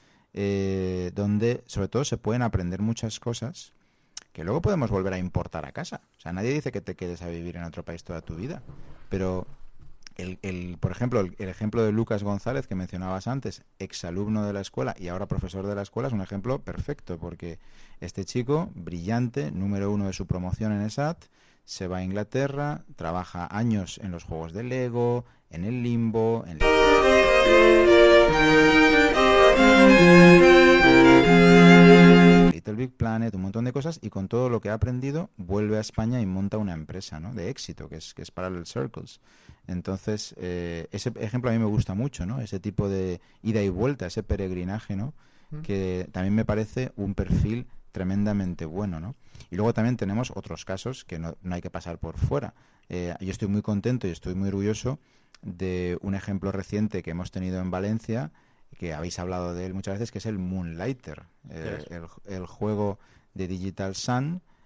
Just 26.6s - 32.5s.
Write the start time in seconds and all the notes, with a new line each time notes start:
26.60 D#4 G4 A#4 D#5
26.84 D4
27.02 C4 C5
27.24 A#3
27.46 A3 F4
27.85 A#3 A#4 D5
28.28 D#3 D#4 G5
28.71 D#4
28.91 D4
29.13 C4 G4 C5 D#5
29.35 A#3
29.54 G#3 C4 F5
29.75 G3
29.88 G#5
29.97 F3 F4
30.40 C4 G5
30.81 C3 E4 A#4
31.03 F5
31.22 F3 C4 G#4